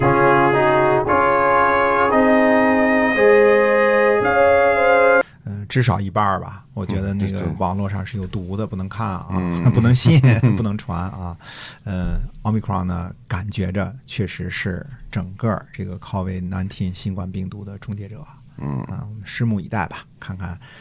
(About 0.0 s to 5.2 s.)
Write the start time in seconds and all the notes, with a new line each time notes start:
0.00 C#3 C#4 F4 G#4
0.53 D#4 F#4
1.02 C#4 F4 G#4 C#5
2.09 C4 D#4 D#5
3.14 G#3 G#4 C5
4.20 C#4 C#5 F5
4.75 C5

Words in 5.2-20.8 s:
嗯、至少一半儿吧，我觉得那个网络上是有毒的，不能看啊，嗯 不能信，不能传啊。呃，奥密克戎呢，感觉着确实是整个这个 COVID-19 新冠病毒的终结者。嗯，啊，我们拭目以待吧，看看